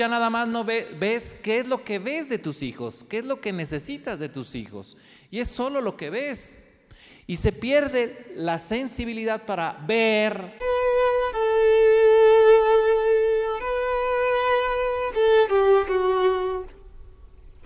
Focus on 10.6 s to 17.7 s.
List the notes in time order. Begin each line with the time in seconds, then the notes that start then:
10.60 B4
11.32 A4
13.60 B4
15.14 A4
15.49 G4
15.88 F#4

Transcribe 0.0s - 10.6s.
ya nada más no ves qué es lo que ves de tus hijos, qué es lo que necesitas de tus hijos. Y es solo lo que ves. Y se pierde la sensibilidad para ver